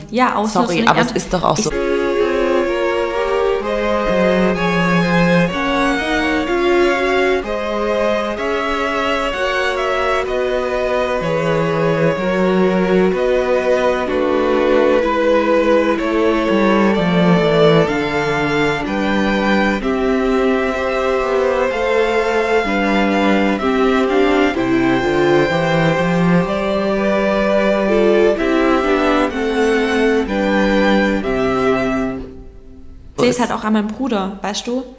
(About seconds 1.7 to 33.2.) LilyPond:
<<
  \new Staff \with { instrumentName = "violin" } { \time 4/4 \tempo 4 = 63 cis''2 dis''4 gis''4 | fis''4 f''4 dis''4 e''4 | fis''8 e''8 dis''4 cis''2 | dis''4 b'2 cis''4 |
d''4 f''4 g''4 e''4~ | e''4 f''2 e''8 f''8 | g''2 d''2 | e''4 fis''4 g''4 e''4 | }
  \new Staff \with { instrumentName = "violin" } { \time 4/4 gis'4 ais'4 c''4 cis''8 c''8 | cis''8 dis''16 cis''4~ cis''16 c''4 cis''4~ | cis''4 b'2 ais'4 | b'4 fis'4 b'4 a'4~ |
a'2 b'4 g'4 | c''2 b'4 g'4 | c''2~ c''8 b'4 a'8 | g'4 a'4 b'4 g'4 | }
  \new Staff \with { instrumentName = "viola" } { \time 4/4 f'4. g'8 gis'2 | cis'8 dis'8 f'8 fis'8 gis'2 | fis'2 gis'4 fis'4~ | fis'4 d'4 e'2 |
a4 d'2 c'4 | g'4 a'4 d'4 c'8 d'8 | e'8 f'8 g'2~ g'8 f'8 | e'8 d'8 c'4 d'4 c'4 | }
  \new Staff \with { instrumentName = "cello" } { \time 4/4 cis'8 c'8 ais4 gis8 fis8 f4 | ais4 cis'4 gis4 cis'4 | ais4 b4 e4 fis4 | b4 a4 gis4 a8 g8 |
f8 e8 d4 g4 c'4~ | c'8 b8 a4 g4 c'4 | c8 d8 e8 f8 g2 | c'8 b8 a4 g4 c4 | }
>>